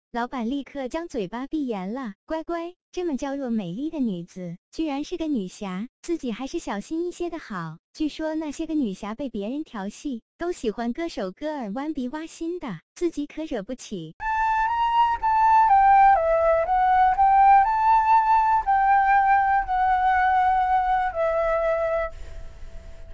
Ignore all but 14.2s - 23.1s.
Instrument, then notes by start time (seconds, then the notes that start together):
flute
14.20 A5
14.67 A#5
15.21 A5
15.68 G5
16.15 E5
16.65 F#5
17.16 G5
17.64 A5
18.65 G5
19.64 F#5
21.12 E5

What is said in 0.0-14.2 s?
老板立刻将嘴巴闭严了，乖乖。这么娇弱美丽的女子，居然是个女侠，自己还是小心一些的好。据说那些个女侠被别人调戏，都喜欢割手割耳、弯鼻挖心的，自己可惹不起。